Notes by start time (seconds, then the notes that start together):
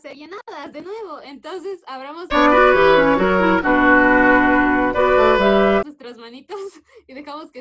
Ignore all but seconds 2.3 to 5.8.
2.30 B3 D4 C#5 D5
2.50 F#4 B4
2.72 E3 G4 C#5
2.97 C#4
3.17 F#3 F#4 A#4
3.39 E4
3.62 B2 D4 F#4 B4
4.93 B3 F#4 B4 D5
5.17 A3
5.37 G3 G4 E5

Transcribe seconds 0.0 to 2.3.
ser llenadas de nuevo. Entonces, abramos